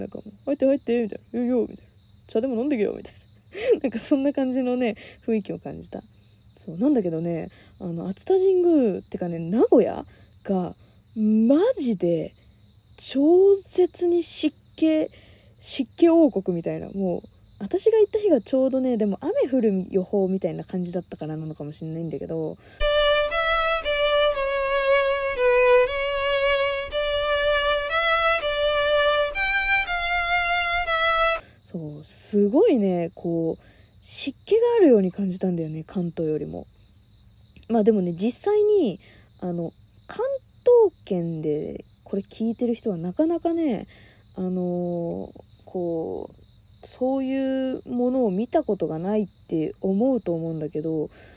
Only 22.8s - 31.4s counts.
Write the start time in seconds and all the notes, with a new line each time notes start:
22.80 D5
23.30 E5
23.84 D5
24.34 C#5
25.36 B4
25.87 C#5
26.91 D5
27.89 E5
28.41 D5
29.34 G5
29.86 F5
30.86 E5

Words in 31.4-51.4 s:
そう、すごいね、こう、湿気があるように感じたんだよね、関東よりも。まあでもね、実際に、あの、関東圏でこれ聞いてる人はなかなかね、あのこう、そういうものを見たことがないって思うと思うんだけど、